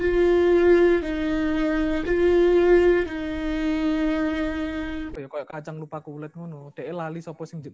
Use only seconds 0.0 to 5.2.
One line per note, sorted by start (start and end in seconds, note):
0.00 1.02 F4
1.02 2.03 D#4
2.06 3.05 F4
3.05 5.08 D#4